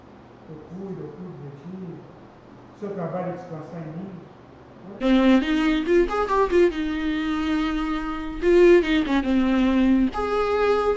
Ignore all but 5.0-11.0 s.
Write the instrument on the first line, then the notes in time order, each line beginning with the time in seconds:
viola
5.00 C4
5.41 D#4
5.86 F4
6.09 G#4
6.28 G4
6.50 F4
6.70 D#4
8.42 F4
8.82 D#4
9.06 C#4
9.23 C4
10.14 G#4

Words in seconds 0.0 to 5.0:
Eu cuido, eu cuido de ti. O seu trabalho é descansar em mim.